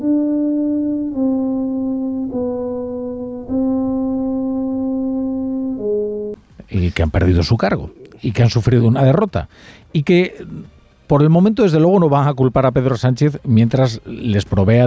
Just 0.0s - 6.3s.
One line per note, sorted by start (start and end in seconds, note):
0.00 1.14 D4
1.14 2.29 C4
2.31 3.47 B3
3.49 5.77 C4
5.77 6.34 G#3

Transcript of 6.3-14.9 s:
y que han perdido su cargo y que han sufrido una derrota y que por el momento, desde luego, no van a culpar a Pedro Sánchez mientras les provea